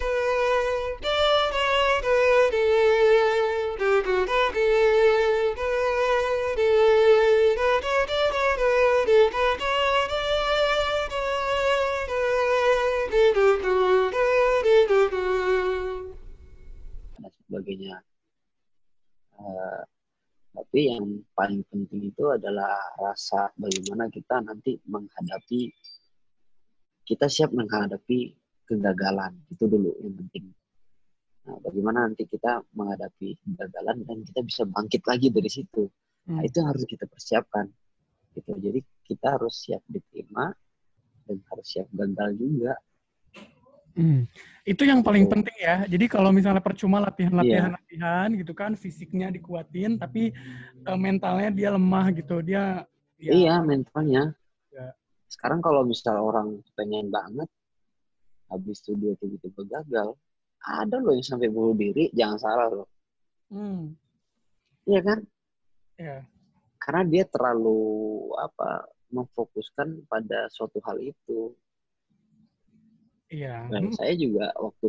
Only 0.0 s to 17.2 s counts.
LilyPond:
\new Staff \with { instrumentName = "violin" } { \time 4/4 \tempo 4 = 119 b'2 d''4 cis''4 | b'4 a'2~ a'8 g'8 | fis'8 b'8 a'2 b'4~ | b'4 a'2 b'8 cis''8 |
d''8 cis''8 b'4 a'8 b'8 cis''4 | d''2 cis''2 | b'2 a'8 g'8 fis'4 | b'4 a'8 g'8 fis'2 | }